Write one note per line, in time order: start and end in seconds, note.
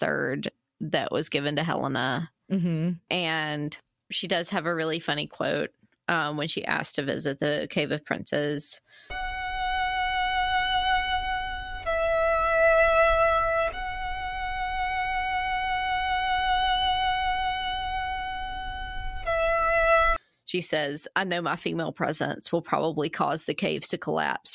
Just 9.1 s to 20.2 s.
9.10 11.85 F#5
11.85 13.69 E5
13.73 19.25 F#5
19.25 20.16 E5